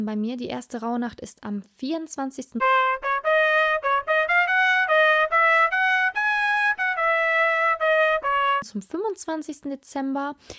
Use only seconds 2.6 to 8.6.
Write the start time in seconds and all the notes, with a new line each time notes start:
2.60 C5
3.02 C#5
3.24 D#5
3.82 C#5
4.07 D#5
4.28 F5
4.47 F#5
4.88 D#5
5.31 E5
5.70 F#5
6.14 G#5
6.77 F#5
6.96 E5
7.79 D#5
8.22 C#5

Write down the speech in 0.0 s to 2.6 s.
bei mir. Die erste Rauhnacht ist am 24.